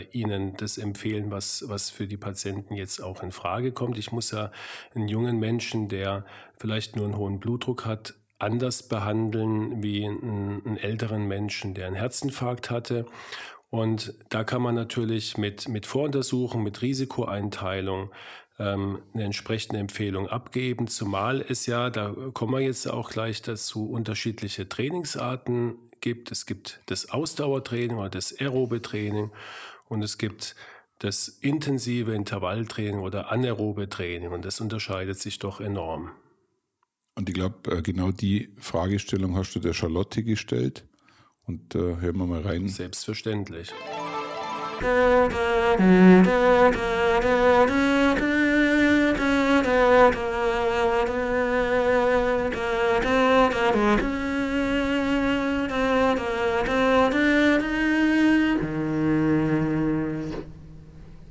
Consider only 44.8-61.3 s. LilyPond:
\new Staff \with { instrumentName = "cello" } { \time 4/4 \tempo 4 = 124 b4 ais4 fis4 b4 | ais4 b4 cis'4 d'4~ | d'4 cis'4 b4 ais4~ | ais4 b2. |
ais4 c'4 ais8 gis8 cis'4~ | cis'2~ cis'8 c'4 ais8~ | ais8 c'4 d'4 dis'4.~ | dis'8 dis2.~ dis8 | }